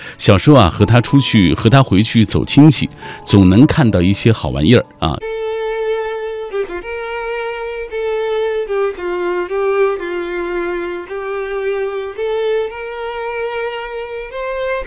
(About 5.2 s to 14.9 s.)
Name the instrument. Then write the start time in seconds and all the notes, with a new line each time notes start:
violin
5.20 A4
6.51 G4
6.68 F4
6.81 A#4
7.91 A4
8.67 G4
8.97 F4
9.49 G4
9.99 F4
11.08 G4
12.16 A4
12.70 A#4
14.30 C5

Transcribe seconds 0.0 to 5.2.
小时候啊，和他出去，和他回去走亲戚，总能看到一些好玩意儿啊。